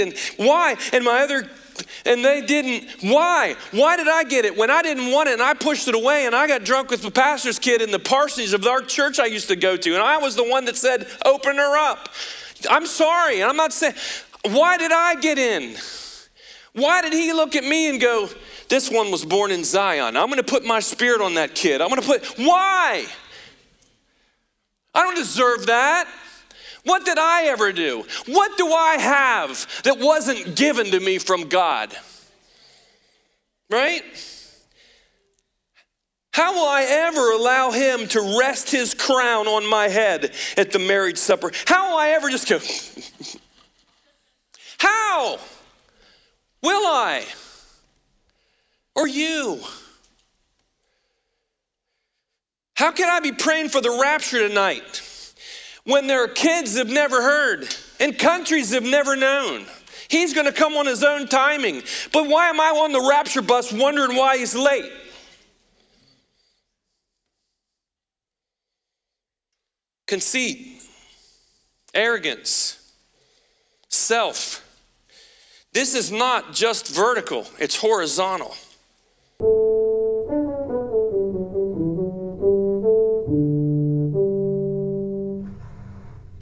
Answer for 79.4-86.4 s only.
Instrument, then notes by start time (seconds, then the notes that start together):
tuba
79.40 A3
80.28 D4
80.46 C#4
80.69 B3
80.90 A3
81.10 G3
81.32 F#3
81.53 G3
81.75 E3
81.95 F#3
82.40 G3
82.82 A3
83.27 D3
84.12 G3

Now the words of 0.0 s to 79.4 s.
And why? And my other and they didn't. Why? Why did I get it when I didn't want it and I pushed it away and I got drunk with the pastor's kid in the parsonage of our church I used to go to and I was the one that said, open her up. I'm sorry. And I'm not saying, why did I get in? Why did he look at me and go, this one was born in Zion. I'm going to put my spirit on that kid. I'm going to put, why? I don't deserve that. What did I ever do? What do I have that wasn't given to me from God? Right? How will I ever allow him to rest his crown on my head at the marriage supper? How will I ever just go, How will I? Or you? How can I be praying for the rapture tonight? When there are kids have never heard and countries have never known. He's going to come on his own timing. But why am I on the rapture bus wondering why he's late? Conceit, arrogance, self. This is not just vertical, it's horizontal.